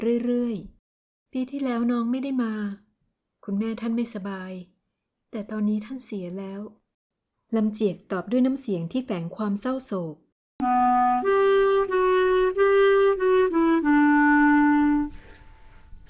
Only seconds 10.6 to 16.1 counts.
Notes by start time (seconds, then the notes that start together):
10.60 B3
11.22 G4
11.88 F#4
12.55 G4
13.16 F#4
13.50 E4
13.81 D4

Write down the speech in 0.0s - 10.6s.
เรื่อยๆ ปีที่แล้วน้องไม่ได้มาคุณแม่ท่านไม่สบายแต่ตอนนี้ท่านเสียแล้วลำเจียกตอบด้วยน้ำเสียงที่แฝงความเศร้าโศก